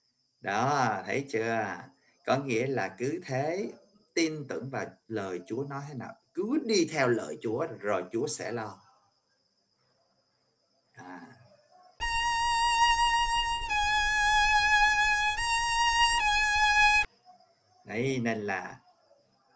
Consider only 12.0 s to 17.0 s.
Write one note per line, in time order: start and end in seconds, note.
12.00 13.69 A#5
13.69 15.37 G#5
15.37 16.19 A#5
16.19 17.04 G#5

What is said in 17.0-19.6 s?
đấy nên là